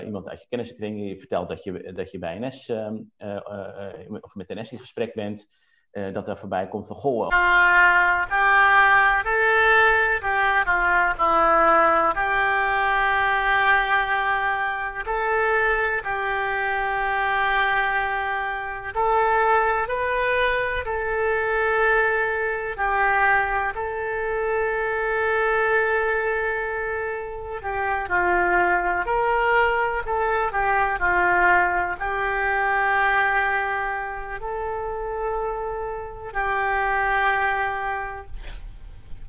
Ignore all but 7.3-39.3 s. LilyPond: \new Staff \with { instrumentName = "oboe" } { \time 4/4 \tempo 4 = 62 f'4 g'4 a'4 g'8 f'8 | e'4 g'2. | a'4 g'2. | a'4 b'4 a'2 |
g'4 a'2.~ | a'4 g'8 f'4 ais'4 a'8 | g'8 f'4 g'2~ g'8 | a'2 g'2 | }